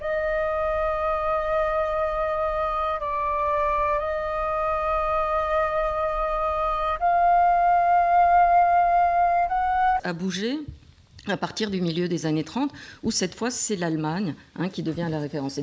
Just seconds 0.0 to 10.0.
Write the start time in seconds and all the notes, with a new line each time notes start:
0.00 D#5
3.00 D5
3.99 D#5
6.99 F5
9.48 F#5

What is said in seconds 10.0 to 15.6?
à bouger à partir du milieu des années 30, où cette fois c'est l'Allemagne hein, qui devient la référence. Et